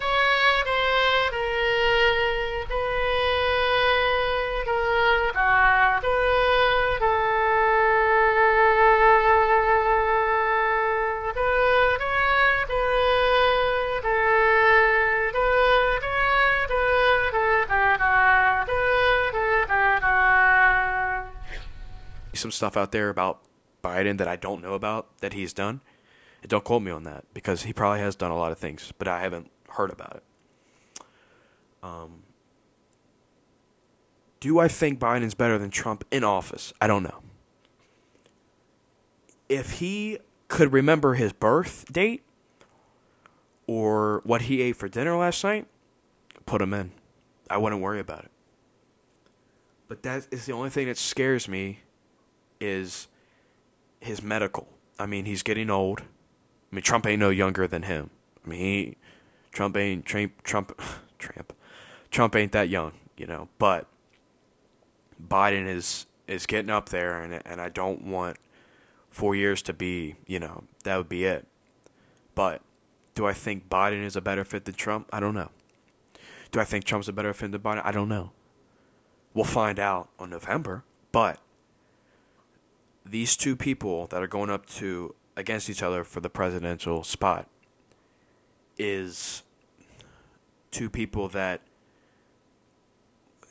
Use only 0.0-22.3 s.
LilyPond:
\new Staff \with { instrumentName = "oboe" } { \time 4/4 \tempo 4 = 90 cis''4 c''4 ais'2 | b'2. ais'4 | fis'4 b'4. a'4.~ | a'1~ |
a'4 b'4 cis''4 b'4~ | b'4 a'2 b'4 | cis''4 b'4 a'8 g'8 fis'4 | b'4 a'8 g'8 fis'2 | }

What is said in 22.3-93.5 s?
some stuff out there about Biden that I don't know about that he's done. Don't quote me on that because he probably has done a lot of things, but I haven't heard about it. Um, do I think Biden's better than Trump in office? I don't know. If he could remember his birth date or what he ate for dinner last night, put him in. I wouldn't worry about it. But that is the only thing that scares me is his medical. I mean, he's getting old. I mean, Trump ain't no younger than him. I mean, he, Trump ain't Trump Trump Trump Trump ain't that young, you know. But Biden is is getting up there, and and I don't want four years to be, you know, that would be it. But do I think Biden is a better fit than Trump? I don't know. Do I think Trump's a better fit than Biden? I don't know. We'll find out on November. But these two people that are going up to against each other for the presidential spot is two people that